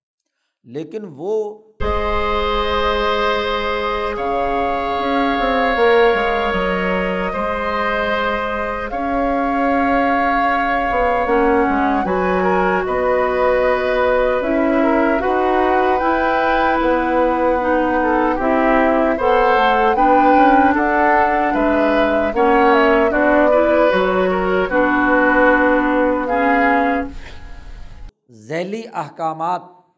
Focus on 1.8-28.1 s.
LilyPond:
<<
  \new Staff \with { instrumentName = "flute" } { \time 4/4 \tempo 4 = 76 dis''2. f''4~ | f''2 dis''2~ | dis''4 f''2. | fis''4 gis''4 dis''2 |
e''4 fis''4 g''4 fis''4~ | fis''4 e''4 fis''4 g''4 | fis''4 e''4 fis''8 e''8 d''4 | cis''4 b'2 f''4 | }
  \new Staff \with { instrumentName = "oboe" } { \time 4/4 c''2. cis''4~ | cis''2. c''4~ | c''4 cis''2.~ | cis''4 b'8 ais'8 b'2~ |
b'8 ais'8 b'2.~ | b'8 a'8 g'4 c''4 b'4 | a'4 b'4 cis''4 fis'8 b'8~ | b'8 ais'8 fis'2 gis'4 | }
  \new Staff \with { instrumentName = "clarinet" } { \time 4/4 gis'1~ | gis'4 ais'2 gis'4~ | gis'1 | cis'4 fis'2. |
e'4 fis'4 e'2 | dis'4 e'4 a'4 d'4~ | d'2 cis'4 d'8 e'8 | fis'4 d'2 cis'4 | }
  \new Staff \with { instrumentName = "bassoon" } { \time 4/4 gis2. cis4 | cis'8 c'8 ais8 gis8 fis4 gis4~ | gis4 cis'2~ cis'8 b8 | ais8 gis8 fis4 b2 |
cis'4 dis'4 e'4 b4~ | b4 c'4 b8 a8 b8 cis'8 | d'4 gis4 ais4 b4 | fis4 b2. | }
>>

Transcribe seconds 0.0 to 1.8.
لیکن وہ